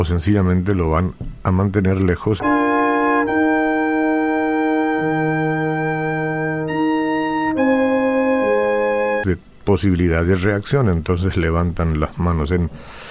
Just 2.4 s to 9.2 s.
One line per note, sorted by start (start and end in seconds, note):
2.40 3.26 D4
2.40 3.26 F4
2.40 7.54 A#4
2.40 3.26 G#5
3.26 9.24 D#4
3.26 4.98 D#4
3.26 6.67 G5
4.98 6.69 D#3
6.67 7.55 D#4
6.67 7.53 A#5
7.54 8.41 C4
7.54 9.24 C5
7.54 9.24 G#5
8.41 9.24 G#3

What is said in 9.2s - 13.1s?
de posibilidad de reacción, entonces levantan las manos. En,